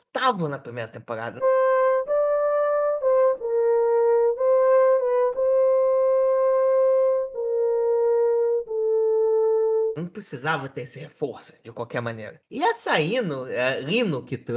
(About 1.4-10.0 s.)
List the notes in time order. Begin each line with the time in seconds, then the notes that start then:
1.40 C5
2.06 D5
3.01 C5
3.40 A#4
4.36 C5
4.99 B4
5.35 C5
7.34 A#4
8.66 A4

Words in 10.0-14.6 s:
Não precisava ter esse reforço, de qualquer maneira. E essa Ino, é, Rino que,